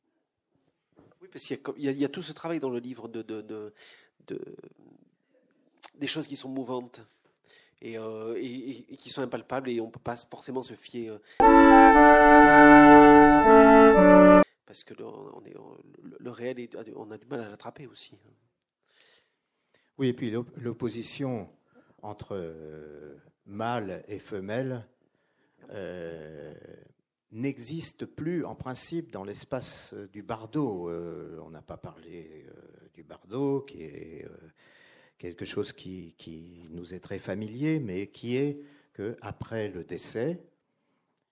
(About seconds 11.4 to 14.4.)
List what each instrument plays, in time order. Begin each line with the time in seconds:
11.40 bassoon C#4, clarinet E4, oboe A4, flute A5
11.69 flute G5
11.93 bassoon D4, clarinet D4, flute F#5
12.42 bassoon D3
13.42 bassoon A3, clarinet C#4, flute E5
13.93 bassoon F#3, clarinet D4, flute D5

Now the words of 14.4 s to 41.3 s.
parce que le, réel, on a du mal à l'attraper aussi. Oui, et puis l'opposition entre mâle et femelle n'existe plus en principe dans l'espace euh, du bardo. Euh, on n'a pas parlé euh, du bardo, qui est quelque chose qui, qui, nous est très familier, mais qui est que après le décès,